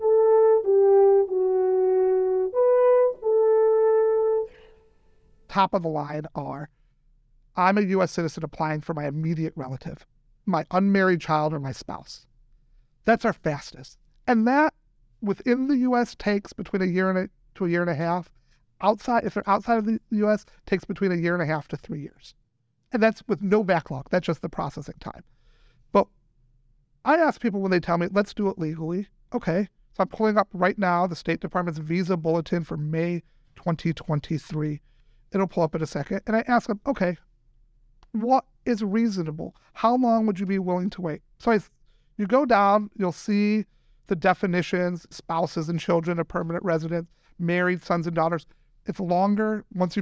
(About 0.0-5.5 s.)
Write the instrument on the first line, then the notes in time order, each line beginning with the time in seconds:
horn
0.00 A4
0.64 G4
1.27 F#4
2.52 B4
3.21 A4